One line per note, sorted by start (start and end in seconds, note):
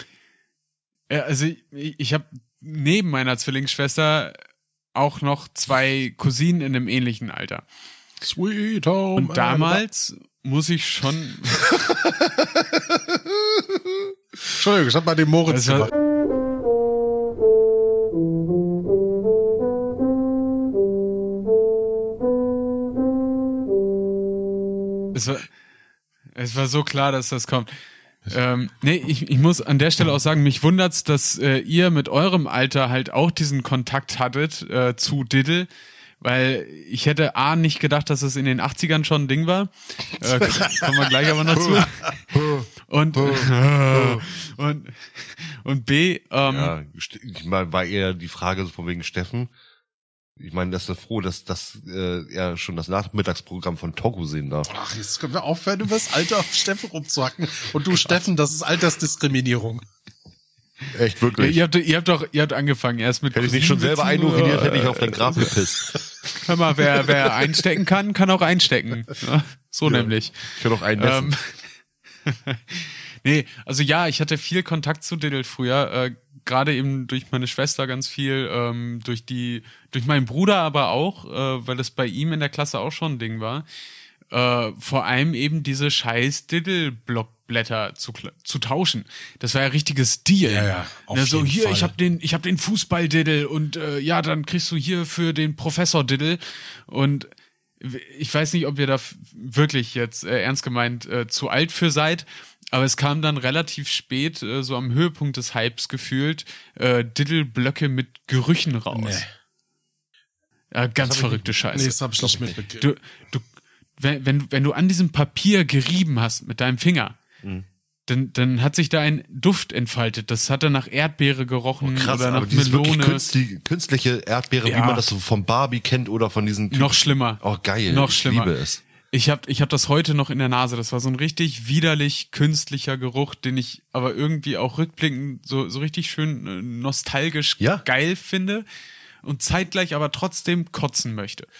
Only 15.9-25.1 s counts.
15.91 16.28 D4
16.28 16.62 C4
16.62 17.36 A#3
17.38 18.12 A3
18.12 18.47 E3
18.47 18.84 F3
18.87 19.22 G3
19.22 19.59 A3
19.59 19.96 B3
19.98 20.72 C4
20.72 21.45 G3
21.45 22.19 A3
22.20 22.94 B3
22.96 23.66 C4
23.66 25.15 G3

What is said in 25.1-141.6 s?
es, war, es war so klar, dass das kommt. Ähm, nee, ich, ich muss an der Stelle auch sagen, mich wundert's, dass äh, ihr mit eurem Alter halt auch diesen Kontakt hattet äh, zu Diddle, weil ich hätte A nicht gedacht, dass es in den 80ern schon ein Ding war. Äh, kommen wir gleich aber noch zu. Und, und, und B, ähm, Ja, ich meine, war eher die Frage so von wegen Steffen. Ich meine, das ist froh, dass, dass äh, er schon das Nachmittagsprogramm von Togo sehen darf. Ach, jetzt können wir aufhören, über das Alter auf Steffen rumzuhacken. Und du, Steffen, das ist Altersdiskriminierung. Echt, ja, wirklich. ihr, habt, ihr habt doch, ihr habt angefangen erst mit Hätte ich nicht schon selber einuriniert, hätte ich auf dein Grab gepisst. Hör mal, wer, wer einstecken kann, kann auch einstecken. Ja, so Ja. nämlich. Ich hätte auch einen Neffen. Ähm, nee, also ja, ich hatte viel Kontakt zu Diddle früher, äh, gerade eben durch meine Schwester ganz viel, ähm, durch die, durch meinen Bruder aber auch, äh, weil es bei ihm in der Klasse auch schon ein Ding war. Äh, vor allem eben diese scheiß Diddle-Blockblätter zu, zu tauschen. Das war ja richtiges Deal. Ja, ja, auf Ne, so jeden hier, Fall. ich hab den, ich hab den Fußball-Diddle und äh, ja, dann kriegst du hier für den Professor-Diddle und ich weiß nicht, ob ihr da wirklich jetzt äh, ernst gemeint äh, zu alt für seid, aber es kam dann relativ spät, äh, so am Höhepunkt des Hypes gefühlt, äh, Diddle-Blöcke mit Gerüchen raus. Nee. Ja, ganz ich verrückte Scheiße. Nee, das hab ich nicht Du, mitbekommen. du, wenn, wenn, wenn du an diesem Papier gerieben hast mit deinem Finger, Mhm. Dann, dann hat sich da ein Duft entfaltet. Das hatte nach Erdbeere gerochen Krass, oder aber nach wirklich Melone. künstliche, künstliche Erdbeere, Ja. wie man das so vom Barbie kennt oder von diesen Noch schlimmer. Oh, geil. Noch ich schlimmer. liebe es. Ich hab, ich hab das heute noch in der Nase. Das war so ein richtig widerlich künstlicher Geruch, den ich aber irgendwie auch rückblickend so, so richtig schön äh, nostalgisch Ja. geil finde und zeitgleich aber trotzdem kotzen möchte.